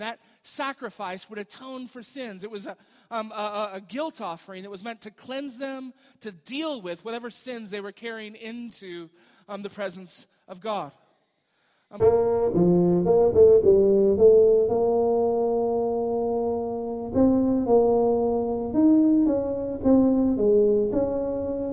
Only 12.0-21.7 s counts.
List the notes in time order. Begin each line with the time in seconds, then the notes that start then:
12.00 A#3
12.54 F3
13.05 A#3
13.34 A3
13.64 G3
14.17 A3
14.69 A#3
17.14 C4
17.66 A#3
18.73 D#4
19.26 C#4
19.83 C4
20.37 G#3
20.92 C#4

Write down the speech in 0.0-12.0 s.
that sacrifice would atone for sins. It was a, um, a, a guilt offering that was meant to cleanse them, to deal with whatever sins they were carrying into um, the presence of God. Um,